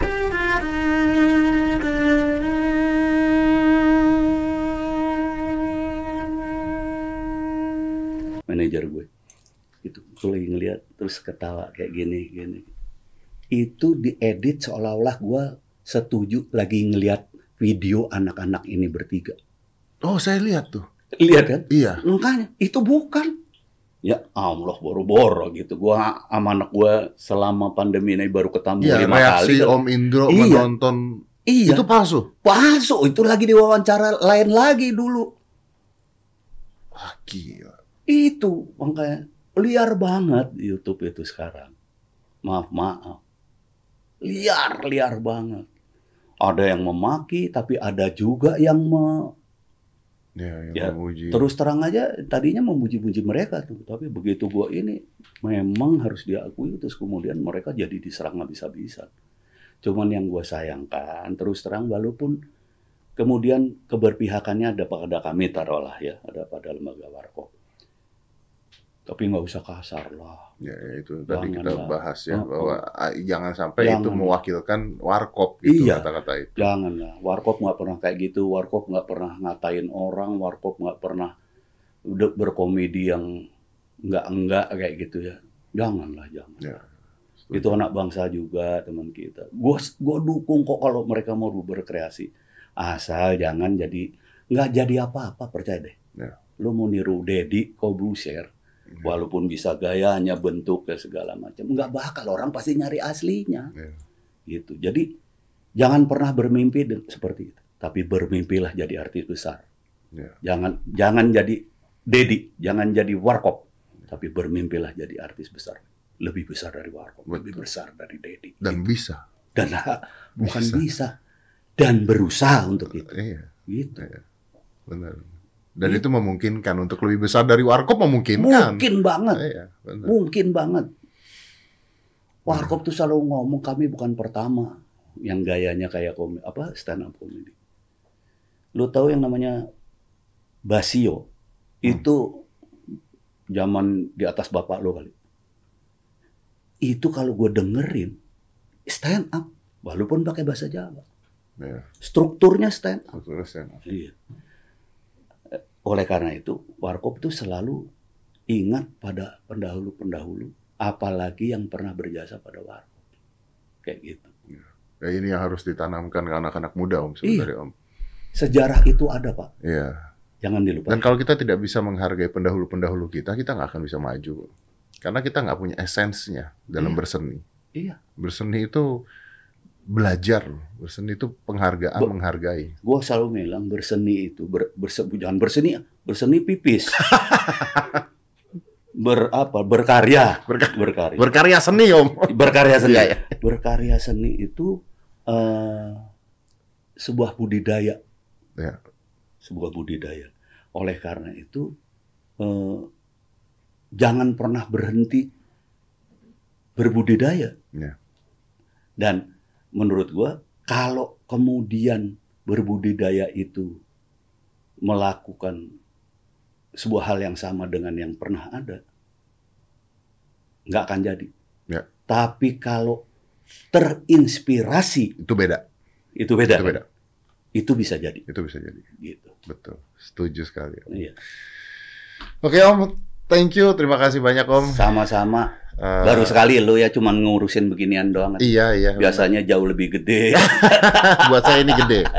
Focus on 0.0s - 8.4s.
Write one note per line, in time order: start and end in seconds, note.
0.02 0.31 G4
0.31 0.60 F4
0.60 1.80 D#4
1.81 2.41 D4
2.41 8.41 D#4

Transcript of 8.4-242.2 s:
manajer gue itu gue lagi ngeliat terus ketawa kayak gini gini itu diedit seolah-olah gue setuju lagi ngeliat video anak-anak ini bertiga Oh saya lihat tuh. lihat kan Iya. Makanya itu bukan. Ya Allah boro-boro gitu. Gua sama anak gua selama pandemi ini baru ketemu Iya lima reaksi kali. Om Indro Iya. menonton Iya. itu palsu. palsu. Itu lagi diwawancara lain lagi dulu. Wah gila. Itu makanya liar banget YouTube itu sekarang. Maaf maaf. Liar liar banget. Ada yang memaki, tapi ada juga yang me- Ya, yang Ya, memuji. terus terang aja tadinya memuji-muji mereka tuh tapi begitu gua ini memang harus diakui terus kemudian mereka jadi diserang habis-habisan cuman yang gua sayangkan terus terang walaupun kemudian keberpihakannya ada pada kami taruhlah ya ada pada lembaga warkop Tapi nggak usah kasar lah. Ya, ya, itu tadi Jangan kita lah. bahas ya Oh, bahwa ah, jangan sampai itu Jangan. mewakilkan warkop gitu Iya. kata-kata itu. Jangan lah. Warkop nggak pernah kayak gitu. Warkop nggak pernah ngatain orang. Warkop nggak pernah udah berkomedi yang enggak-enggak kayak gitu ya. Janganlah, jangan. Ya. itu anak bangsa juga teman kita. Gua gua dukung kok kalau mereka mau berkreasi. Asal jangan jadi nggak jadi apa-apa percaya deh. Ya. Lu mau niru Dedi Kobusier, Ya. Walaupun bisa gayanya, bentuknya segala macam, nggak bakal orang pasti nyari aslinya. Ya. Gitu. Jadi jangan pernah bermimpi seperti itu, tapi bermimpilah jadi artis besar. Ya. Jangan jangan jadi Dedi, jangan jadi Warkop, tapi bermimpilah jadi artis besar. Lebih besar dari Warkop, lebih Betul. besar dari Dedi. Dan bisa. dan bukan Bisa. bisa. dan berusaha untuk itu Iya, gitu benar. Dan itu memungkinkan untuk lebih besar dari warkop memungkinkan. mungkin banget. Iya, benar. mungkin banget. Warkop tuh selalu ngomong kami bukan pertama yang gayanya kayak komedi apa stand up comedy. Lu tahu yang namanya Basio? Itu zaman di atas bapak lo kali. Itu kalau gue dengerin stand up walaupun pakai bahasa Jawa. Iya, strukturnya stand up betul, stand up. Iya. Eh, Oleh karena itu, Warkop itu selalu ingat pada pendahulu-pendahulu, apalagi yang pernah berjasa pada Warkop. Kayak gitu. Ya, ini yang harus ditanamkan ke anak-anak muda om sebenarnya om. Sejarah itu ada, Pak. Iya. Jangan dilupakan. Dan kalau kita tidak bisa menghargai pendahulu-pendahulu kita, kita nggak akan bisa maju. Karena kita nggak punya esensinya dalam Iya. berseni. Iya. Berseni itu belajar, loh. berseni itu penghargaan, Be- menghargai. Gue selalu bilang berseni itu, ber, berse- jangan berseni, berseni pipis. Ber, apa, berkarya. Berka- berkarya. Berkarya seni om. berkarya seni. Iya, iya. Berkarya seni itu eh, sebuah budidaya. Ya. Sebuah budidaya. Oleh karena itu eh, jangan pernah berhenti berbudidaya. Ya. Dan menurut gua kalau kemudian berbudidaya itu melakukan sebuah hal yang sama dengan yang pernah ada, nggak akan jadi. Ya. Tapi kalau terinspirasi Itu beda. itu beda. Itu beda. Itu bisa jadi Itu bisa jadi. gitu. Betul. Setuju sekali. Om. Iya. Oke om, thank you. Terima kasih banyak om. Sama-sama. Eh, Baru sekali lo ya cuman ngurusin beginian doang. Iya iya. Biasanya jauh lebih gede. buat saya ini gede.